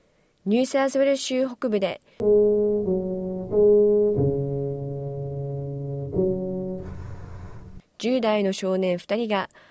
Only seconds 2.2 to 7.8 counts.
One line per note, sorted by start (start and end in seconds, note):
2.20 2.84 G#3
2.84 3.50 F#3
3.50 4.16 G#3
4.17 6.12 C#3
6.15 6.80 F#3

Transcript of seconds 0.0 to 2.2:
ニューサーズウェル州北部で